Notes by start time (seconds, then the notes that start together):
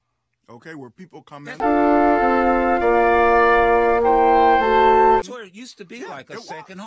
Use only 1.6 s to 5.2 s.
1.60 D4 F4 A4 F5
2.19 C4
2.80 A#3 D5
4.02 E4 C5 G5
4.58 A3 F#4 A5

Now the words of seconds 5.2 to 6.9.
That's where it used to be, yeah, like a second was.